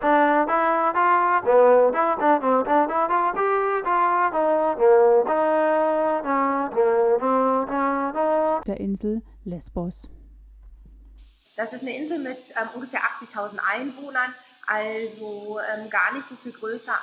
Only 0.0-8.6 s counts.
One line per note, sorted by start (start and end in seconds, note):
0.02 0.47 D4
0.47 0.94 E4
0.94 1.42 F4
1.45 1.93 B3
1.93 2.17 E4
2.20 2.41 D4
2.41 2.65 C4
2.65 2.88 D4
2.88 3.09 E4
3.09 3.33 F4
3.36 3.84 G4
3.84 4.32 F4
4.32 4.77 D#4
4.77 5.25 A#3
5.27 6.23 D#4
6.23 6.71 C#4
6.72 7.19 A#3
7.19 7.67 C4
7.67 8.14 C#4
8.14 8.62 D#4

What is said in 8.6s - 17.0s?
der Insel Lesbos. Das ist eine Insel mit ähm, ungefähr 80.000 Einwohnern, also ähm, gar nicht so viel größer